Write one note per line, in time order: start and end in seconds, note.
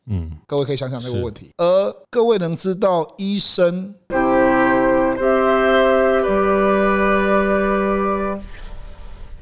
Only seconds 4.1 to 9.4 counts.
4.10 5.18 C3
4.10 5.18 E4
4.10 5.15 G4
4.10 5.17 C5
5.15 6.25 C4
5.15 8.40 G4
5.15 6.22 C5
5.22 6.24 E5
6.22 8.41 G3
6.22 8.36 B4
6.22 8.38 D5